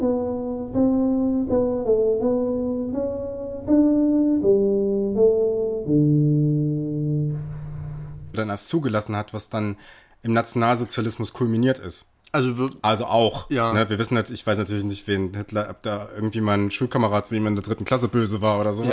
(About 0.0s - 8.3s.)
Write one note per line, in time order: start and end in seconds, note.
0.00 0.73 B3
0.74 1.47 C4
1.49 1.85 B3
1.85 2.20 A3
2.20 2.92 B3
2.92 3.66 C#4
3.67 4.40 D4
4.42 5.15 G3
5.15 5.85 A3
5.85 7.31 D3